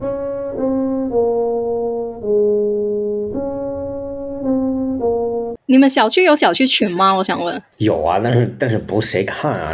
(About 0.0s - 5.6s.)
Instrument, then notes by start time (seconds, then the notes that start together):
tuba
0.00 C#4
0.57 C4
1.10 A#3
2.21 G#3
3.33 C#4
4.43 C4
4.99 A#3